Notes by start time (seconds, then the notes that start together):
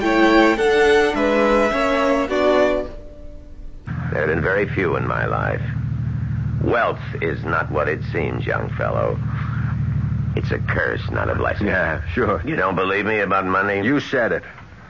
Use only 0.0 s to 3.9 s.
0.00 A3 E4 C#5 G5
0.56 D4 A4 F#5
1.14 G#3 B4 E5
1.70 A#3 C#4 C#5
2.28 B3 D4 F#4 D5